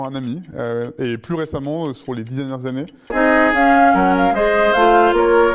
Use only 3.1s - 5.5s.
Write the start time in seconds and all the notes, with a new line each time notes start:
3.10 C4 D#4 G#4 D#5
3.52 C#4 F5
3.94 F#3 A#4 F#5
4.16 F5
4.31 G#3 G#4 C5 D#5
4.72 A3 F4 F5
5.12 A#3 A#4 C#5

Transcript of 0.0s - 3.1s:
un ami. Euh, et plus récemment, euh, sur les dix dernières années,